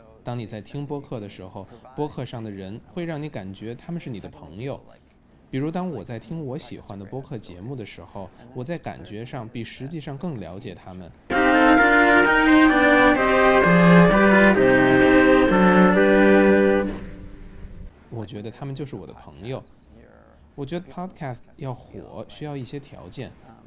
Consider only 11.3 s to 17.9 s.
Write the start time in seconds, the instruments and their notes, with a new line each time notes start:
11.30 cello C4 D#4, trumpet G4, clarinet F5
11.53 trumpet A4
11.77 cello D4 F4, trumpet A#4
12.24 cello D#4, clarinet G5
12.47 trumpet C5
12.69 cello B3 D4, trumpet D5
13.15 cello C4 G4, trumpet C5, clarinet D#5
13.62 cello F3 G#4, clarinet D5
14.09 cello G3 G4, trumpet B4
14.31 cello F4
14.54 cello C3 D#4, trumpet G4, clarinet C5
15.03 cello C4
15.49 cello F#3 D4, trumpet A4
15.94 cello G3, trumpet G4, clarinet B4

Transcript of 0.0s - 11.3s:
当你在听播客的时候，播客上的人会让你感觉他们是你的朋友。比如，当我在听我喜欢的播客节目的时候，我在感觉上比实际上更了解他们。